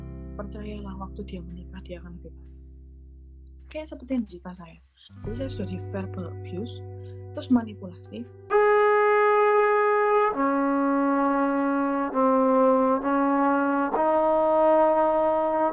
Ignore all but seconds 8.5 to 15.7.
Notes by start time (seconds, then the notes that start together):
8.50 G#4
10.33 C#4
12.12 C4
13.01 C#4
13.95 D#4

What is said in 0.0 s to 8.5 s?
percayalah waktu dia menikah dia akan baik kayak seperti yang cerita saya. Jadi saya sudah di verbal abuse terus manipulatif